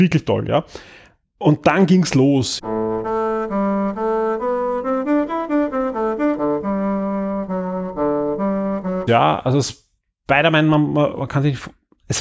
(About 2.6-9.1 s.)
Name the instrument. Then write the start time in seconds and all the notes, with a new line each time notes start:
bassoon
2.62 A2
3.03 A3
3.49 G3
3.94 A3
4.38 B3
4.83 C4
5.04 D4
5.27 E4
5.48 D4
5.70 C4
5.93 A3
6.18 D4
6.37 D3
6.62 G3
7.47 F#3
7.95 D3
8.37 G3
8.82 F#3